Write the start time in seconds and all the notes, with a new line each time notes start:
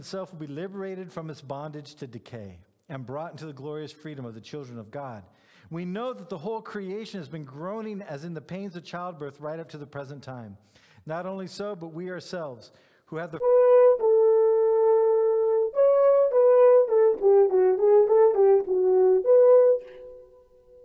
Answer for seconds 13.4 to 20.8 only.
13.40 B4
13.99 A4
15.73 C#5
16.31 B4
16.88 A4
17.21 G4
17.49 F#4
17.78 G#4
18.07 A4
18.34 G4
18.67 F#4
19.24 B4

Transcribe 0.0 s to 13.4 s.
itself will be liberated from its bondage to decay and brought into the glorious freedom of the children of God. We know that the whole creation has been groaning as in the pains of childbirth right up to the present time. Not only so, but we ourselves, who have the